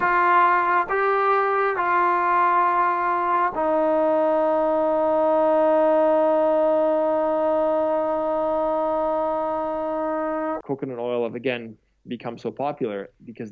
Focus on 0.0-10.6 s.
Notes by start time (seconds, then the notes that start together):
0.00 F4
0.89 G4
1.76 F4
3.55 D#4